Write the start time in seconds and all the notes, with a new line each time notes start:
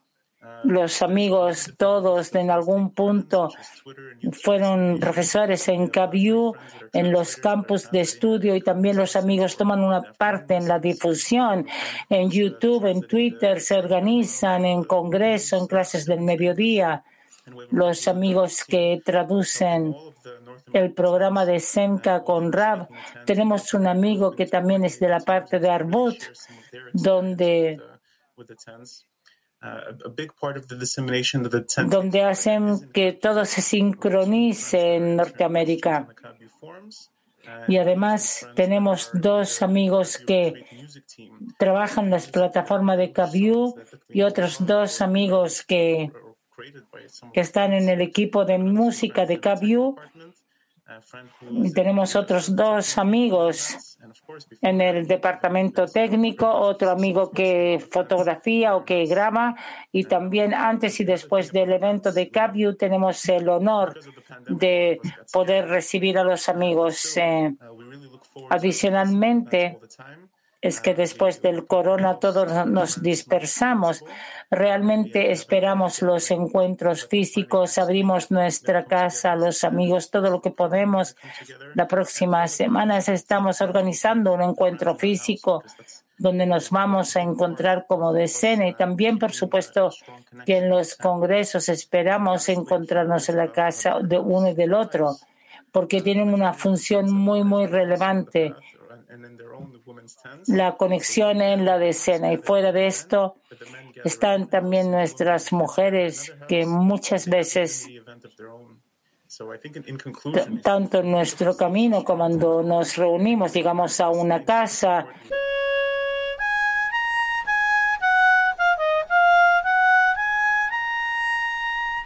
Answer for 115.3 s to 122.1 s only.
115.30 C#5
116.38 G#5
116.91 A#5
117.45 G#5
118.00 F#5
118.58 F5
118.77 D#5
119.09 F5
119.63 F#5
120.15 G#5
120.70 A#5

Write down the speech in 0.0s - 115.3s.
los amigos todos en algún punto fueron profesores en CABU, en los campus de estudio y también los amigos toman una parte en la difusión. En YouTube, en Twitter se organizan en congreso, en clases del mediodía. Los amigos que traducen el programa de Semka con Rab. Tenemos un amigo que también es de la parte de Arbut, donde donde hacen que todo se sincronice en Norteamérica. Y además tenemos dos amigos que trabajan en las plataformas de CAVU y otros dos amigos que, que están en el equipo de música de CAVU tenemos otros dos amigos en el departamento técnico, otro amigo que fotografía o que graba y también antes y después del evento de CAPU tenemos el honor de poder recibir a los amigos. Eh, adicionalmente, es que después del corona todos nos dispersamos. Realmente esperamos los encuentros físicos, abrimos nuestra casa, los amigos, todo lo que podemos. La próxima semana estamos organizando un encuentro físico donde nos vamos a encontrar como decena y también, por supuesto, que en los congresos esperamos encontrarnos en la casa de uno y del otro, porque tienen una función muy, muy relevante la conexión en la decena. Y fuera de esto están también nuestras mujeres que muchas veces, tanto en nuestro camino como cuando nos reunimos, digamos, a una casa